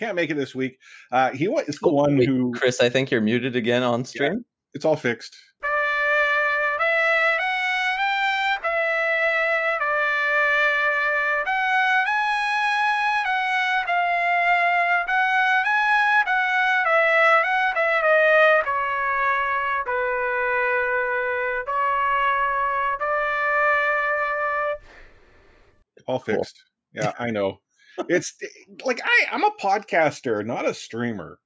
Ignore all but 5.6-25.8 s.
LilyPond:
\new Staff \with { instrumentName = "trumpet" } { \time 4/4 \tempo 4 = 100 d''2 e''4 fis''4 | g''4 e''2 d''4~ | d''4.~ d''16 fis''4 gis''4~ gis''16~ | gis''8. fis''4 f''2 fis''16~ |
fis''8. gis''4 fis''4 e''4 fis''16~ | fis''16 e''8 dis''4 cis''2 b'16~ | b'2~ b'8. cis''4~ cis''16~ | cis''4 d''2. | }